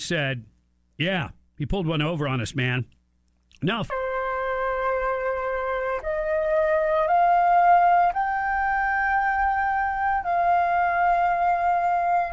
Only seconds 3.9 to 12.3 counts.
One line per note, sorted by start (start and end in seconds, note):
3.90 6.01 C5
6.01 7.07 D#5
7.07 8.12 F5
8.12 10.23 G5
10.23 12.33 F5